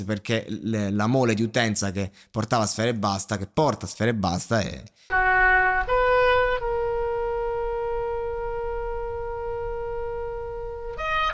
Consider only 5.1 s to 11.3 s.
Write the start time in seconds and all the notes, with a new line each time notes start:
5.10 F#4
5.87 B4
6.60 A#4
10.97 D#5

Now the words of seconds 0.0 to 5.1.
perché le, la mole di utenza che portava Sfere Basta, che porta Sfere Basta è,